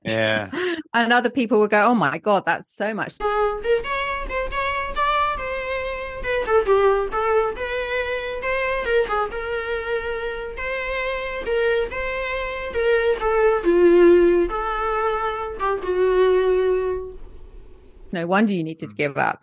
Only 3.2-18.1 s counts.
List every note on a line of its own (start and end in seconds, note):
3.20 3.62 G#4
3.63 3.83 A#4
3.83 4.27 C#5
4.29 4.50 C5
4.51 4.94 C#5
4.95 5.37 D5
5.37 6.23 C5
6.23 6.45 B4
6.46 6.65 A4
6.65 7.09 G4
7.12 7.55 A4
7.55 8.42 B4
8.42 8.85 C5
8.85 9.07 A#4
9.07 9.29 G#4
9.31 10.57 A#4
10.57 11.44 C5
11.45 11.89 A#4
11.91 12.73 C5
12.73 13.17 A#4
13.19 13.63 A4
13.63 14.49 F4
14.49 15.58 A4
15.59 15.81 G4
15.82 17.12 F#4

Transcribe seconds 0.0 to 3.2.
Yeah. and other people would go, Oh my God, that's so much.